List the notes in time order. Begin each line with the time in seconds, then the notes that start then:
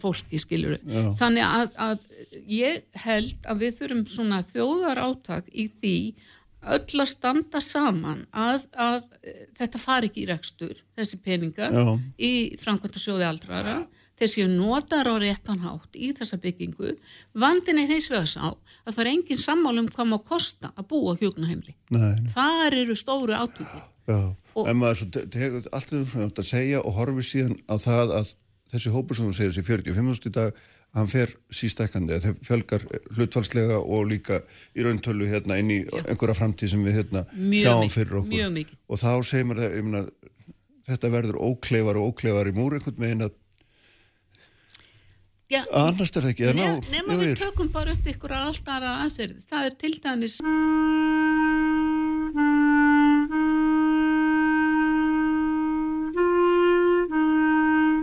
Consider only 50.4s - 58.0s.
50.40 D#4
52.33 D4
53.27 D#4
56.13 F4
57.08 D#4